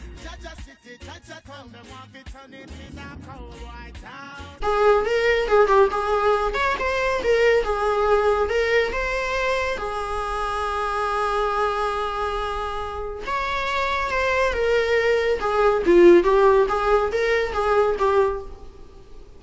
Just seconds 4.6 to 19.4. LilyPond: \new Staff \with { instrumentName = "viola" } { \time 4/4 \tempo 4 = 139 gis'4 ais'4 gis'8 g'8 gis'4~ | gis'8 cis''8 c''4 ais'4 gis'4~ | gis'4 ais'4 c''2 | gis'1~ |
gis'1 | cis''2 c''4 ais'4~ | ais'4 gis'4 f'4 g'4 | gis'4 ais'4 gis'4 g'4 | }